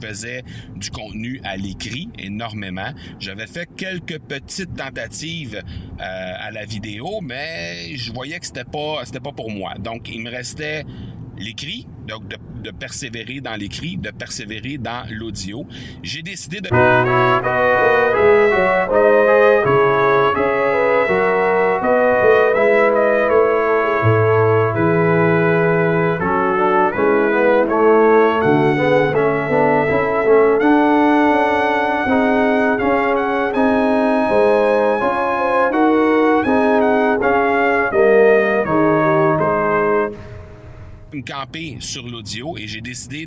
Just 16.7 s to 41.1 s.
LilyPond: <<
  \new Staff \with { instrumentName = "trumpet" } { \time 4/4 \tempo 4 = 82 b'8 cis''8 dis''4 e''4 dis''4 | cis''4 e''2 dis''4 | e''8 dis''8 cis''2 b'4~ | b'4 a'4 b'4 cis''4 |
fis''4 e''2 fis''4~ | fis''2 f''8 fis''8 gis''4~ | gis''2 fis''4 gis''8 fis''8 | f''4 dis''4 cis''4 c''4 | }
  \new Staff \with { instrumentName = "horn" } { \time 4/4 fis'4 b'4. cis''8 c''4 | gis'4 cis''8 b'8 ais'4 b'4~ | b'4. a'16 gis'16 a'4 gis'4~ | gis'4 fis'4 e'2 |
fis'8 gis'8 a'2.~ | a'4 gis'2. | c''4 cis''8 c''8 ais'4 gis'4~ | gis'4 ais'4 gis'8 g'8 gis'4 | }
  \new Staff \with { instrumentName = "trombone" } { \time 4/4 dis'8 e'8 fis'4 gis'8 fis'8 dis'8 gis'8 | e'4 gis'4 fis'2 | e'1~ | e'4 cis'8 d'8 cis'8 b8 a4~ |
a8 b8 cis'8 d'8 e'8 cis'8 d'4~ | d'4 dis'4 cis'4 dis'4~ | dis'4 f'4 fis'4 dis'4 | cis'4 ais4 dis'2 | }
  \new Staff \with { instrumentName = "tuba" } { \time 4/4 b,4 b8 ais8 gis8 fis8 gis4 | cis4 cis'4 fis4 b8 a8 | gis4 a4 a,4 e4~ | e4 fis4 gis4 a4 |
d4 a8 b8 cis'8 a8 d'4 | cis'4 c'4 cis'4 c'4 | gis4 cis'4 dis'4 c'4 | cis'4 g4 dis4 gis4 | }
>>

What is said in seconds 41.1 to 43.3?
me camper sur l'audio et j'ai décidé